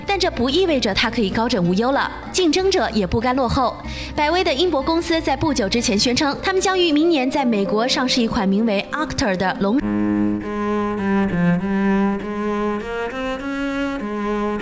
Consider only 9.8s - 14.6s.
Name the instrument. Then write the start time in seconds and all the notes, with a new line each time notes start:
cello
9.80 G#2
10.43 G#3
10.98 G3
11.31 F3
11.59 G3
12.22 G#3
12.80 A#3
13.11 C4
13.40 C#4
14.00 G#3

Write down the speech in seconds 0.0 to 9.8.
但这不意味着它可以高枕无忧了，竞争者也不甘落后。百威的英博公司在不久之前宣称，他们将于明年在美国上市一款名为 Octer 的龙。